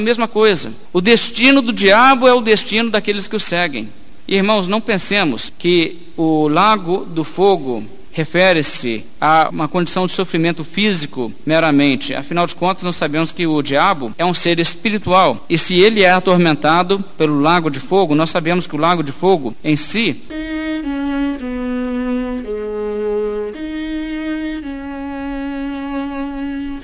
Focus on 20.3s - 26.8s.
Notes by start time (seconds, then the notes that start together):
20.30 D#4
20.83 C#4
21.40 B3
22.44 G#3
23.54 D#4
24.62 C#4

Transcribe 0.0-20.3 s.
mesma coisa. O destino do diabo é o destino daqueles que o seguem. Irmãos, não pensemos que o lago do fogo refere-se a uma condição de sofrimento físico meramente. Afinal de contas, nós sabemos que o diabo é um ser espiritual. E se ele é atormentado pelo lago de fogo, nós sabemos que o lago de fogo em si